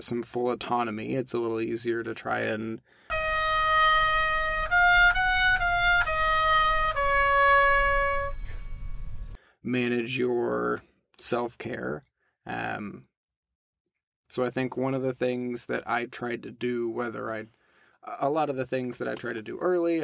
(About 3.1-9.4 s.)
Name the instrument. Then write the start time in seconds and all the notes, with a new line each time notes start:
oboe
3.10 D#5
4.70 F5
5.14 F#5
5.59 F5
6.05 D#5
6.94 C#5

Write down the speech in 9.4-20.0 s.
manage your self care. Um, so I think one of the things that I tried to do, whether I a lot of the things that I try to do early,